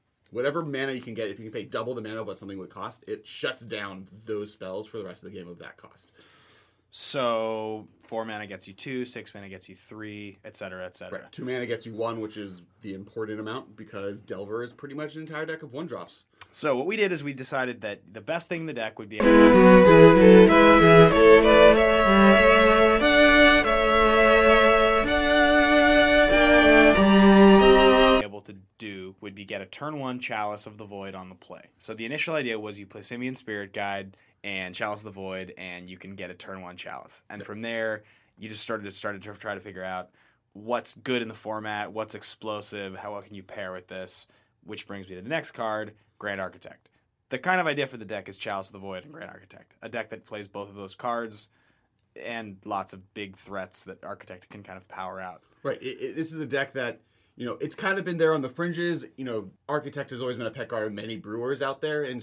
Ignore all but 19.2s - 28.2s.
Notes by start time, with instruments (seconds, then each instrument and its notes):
19.20 cello G#3, viola B3, violin E4 B4
19.53 cello F#3, violin F#4
19.85 cello E3, viola E4, violin G#4
20.14 cello F#3
20.20 violin A4
20.47 cello G#3, violin B4 E5
20.80 cello E3, violin G#4
21.10 cello A3, violin A4 C#5
21.43 violin B4 D5
21.74 viola A4, violin C#5 E5
22.04 cello G3
22.37 cello A3
22.99 cello D4, violin D5 F#5
23.63 cello A3, violin C#5 E5
25.02 cello D4, violin D5 F#5
26.31 cello A#3, viola D4, violin G5
26.62 cello A3
26.94 cello G3, viola G4, violin A#5
27.59 cello C4, violin D#5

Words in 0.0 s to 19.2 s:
whatever mana you can get, if you can pay double the mana of what something would cost, it shuts down those spells for the rest of the game of that cost. So four mana gets you two, six mana gets you three, et cetera, et cetera. Right. Two mana gets you one, which is the important amount because Delver is pretty much an entire deck of one drops. So what we did is we decided that the best thing the deck would be